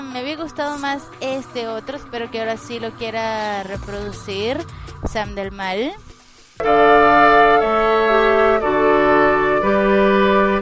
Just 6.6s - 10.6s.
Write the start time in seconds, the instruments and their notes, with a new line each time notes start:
6.60 bassoon D3, clarinet A4, oboe D5, flute F5
7.59 bassoon A3, oboe C#5, flute E5
8.09 clarinet G4
8.60 bassoon D3, clarinet F#4, oboe A4, flute D5
9.62 bassoon G3, clarinet G4, oboe B4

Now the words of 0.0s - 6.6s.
Me había gustado más este otro, espero que ahora sí lo quiera reproducir. Sam del Mal.